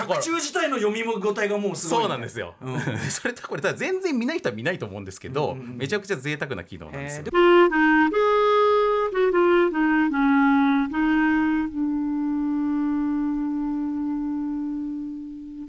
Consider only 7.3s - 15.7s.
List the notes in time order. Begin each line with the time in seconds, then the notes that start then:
7.32 F4
7.69 D#4
8.10 G#4
9.12 F#4
9.31 F4
9.70 D#4
10.09 C#4
10.89 D#4
11.69 D4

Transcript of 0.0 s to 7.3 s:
脚注自体の読み応えがもうすごいそうなんですよ。それとこれただ全然見ない人は見ないと思うんですけど、めちゃくちゃ贅沢な機能なんですよね。